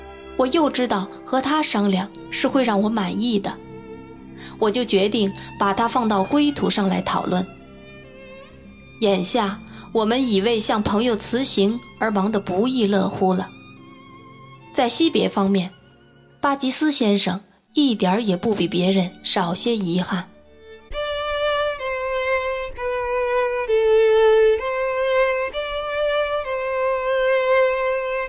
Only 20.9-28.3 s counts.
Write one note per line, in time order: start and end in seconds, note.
20.93 21.78 D5
21.78 22.70 C5
22.77 23.67 B4
23.67 24.58 A4
24.58 25.51 C5
25.53 26.44 D5
26.44 28.28 C5